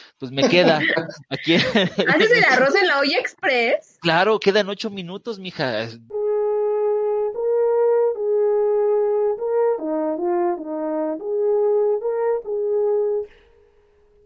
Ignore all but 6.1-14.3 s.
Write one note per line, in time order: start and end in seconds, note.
6.10 7.32 G#4
7.34 8.15 A#4
8.15 9.37 G#4
9.38 9.78 A#4
9.78 10.17 D#4
10.17 10.57 F4
10.57 11.18 D#4
11.19 12.01 G#4
12.01 12.42 A#4
12.44 13.26 G#4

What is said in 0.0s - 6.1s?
pues me queda aquí. ¿Haces el arroz en la olla express? Claro, quedan ocho minutos, mija.